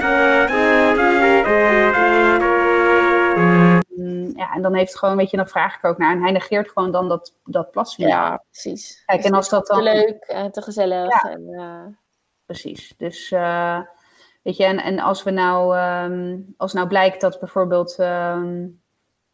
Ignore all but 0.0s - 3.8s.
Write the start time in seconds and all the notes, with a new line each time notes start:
0.00 A#3 C#4 A#4 F#5
0.47 C4 D#4 G#4 G#5
0.95 C#4 F4 F5
1.19 G4 A#4
1.44 G#3 G#4 C5 D#5
1.69 F#4
1.92 A3 F4 F5
2.40 A#3 A#4 C#5
3.35 F3 G#4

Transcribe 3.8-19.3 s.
Um, ja, en dan heeft het gewoon, weet je, dan vraag ik ook naar. En hij negeert gewoon dan dat, dat plassen. Ja, precies. Kijk, en als dat dan. Te leuk en te gezellig. Ja. En, precies. Dus. Weet je, en, en als we nou, um, als nou blijkt dat bijvoorbeeld, um,